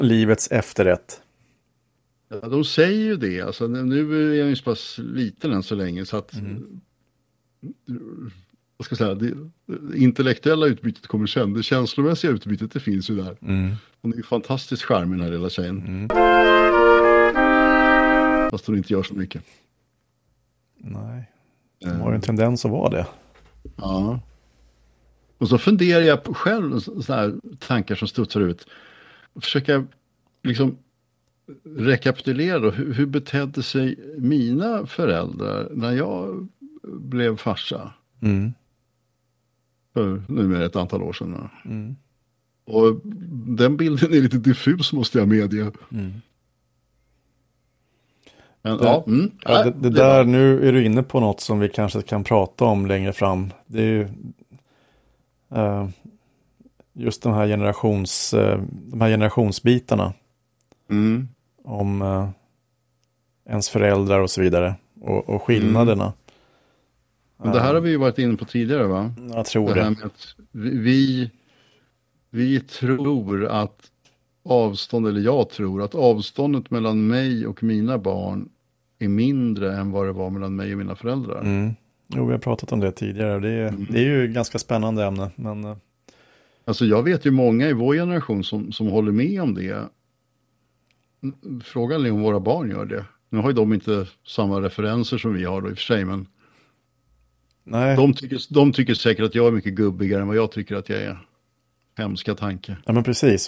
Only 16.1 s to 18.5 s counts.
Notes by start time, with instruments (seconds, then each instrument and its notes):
16.10 bassoon A3, clarinet F4, oboe C5, flute F5
16.43 flute D#5
16.70 bassoon A#3, oboe A#4, flute D5
17.02 oboe G#4
17.31 bassoon C4, clarinet D#4, oboe G4, flute D#5